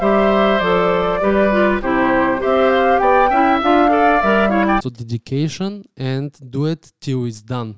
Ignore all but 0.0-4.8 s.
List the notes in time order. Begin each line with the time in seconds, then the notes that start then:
0.00 G3 G4 C5 E5
0.59 F3 A4 D5
1.20 G3 G4 B4
1.51 F4
1.81 C3 E4 G4 C5
2.38 C4 G4 C5 E5
2.69 F5
2.98 B3 D5 G5
3.29 C#4 E4 E5
3.62 D4 F4 F5
3.88 A4 D5
4.21 G3 A#4 E5
4.49 E4 C#5 F5
4.66 D5 G5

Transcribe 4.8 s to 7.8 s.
so dedication and do it till it's done.